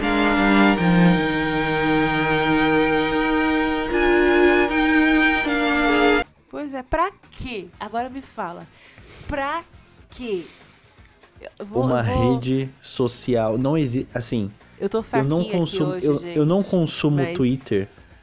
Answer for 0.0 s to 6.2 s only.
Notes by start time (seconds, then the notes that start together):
0.00 G#3 D4 A#4 F5
0.37 G3
0.76 F3 D#4 G5
1.16 D#3
3.11 D#4
3.90 D4 F4 G#5
4.68 D#4 G5
5.43 A#3 D4 F5
5.85 G#4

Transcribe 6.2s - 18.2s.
Pois é, pra quê? Agora me fala. Pra quê? Vou, Uma vou- rede social não existe, assim, Eu tô eu não consumo, hoje, eu, gente. eu não consumo mas- Twitter